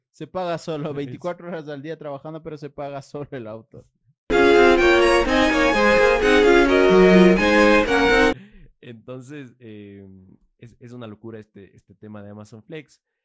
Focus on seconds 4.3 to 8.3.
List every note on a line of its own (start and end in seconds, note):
4.30 4.55 C#4
4.30 5.25 F4
4.30 4.77 G#4
4.30 4.77 F5
4.55 4.79 C4
4.77 5.25 A#3
4.77 5.27 C#5
4.77 5.00 G5
5.01 5.24 A#5
5.25 5.49 C4
5.25 5.72 D#4
5.25 5.52 D#5
5.25 6.22 G#5
5.51 5.73 A#3
5.51 5.74 C#5
5.73 5.96 G#3
5.73 6.21 G#4
5.73 6.18 C5
5.97 6.21 A#3
6.18 6.43 C4
6.18 6.45 D#4
6.18 6.65 G#4
6.18 6.43 F#5
6.43 6.89 C#4
6.43 6.66 F4
6.43 6.67 F5
6.66 7.12 F#4
6.66 7.38 A#4
6.66 7.36 D#5
6.89 7.36 F#3
7.12 7.36 F4
7.36 7.85 G#3
7.36 7.84 D#4
7.36 7.86 C5
7.36 7.83 G#5
7.85 8.09 A#3
7.85 8.10 C#4
7.85 8.33 A#4
7.85 8.33 F#5
8.10 8.33 C4
8.10 8.33 D#4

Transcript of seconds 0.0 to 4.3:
Se paga solo 24 horas al día trabajando, pero se paga solo el auto.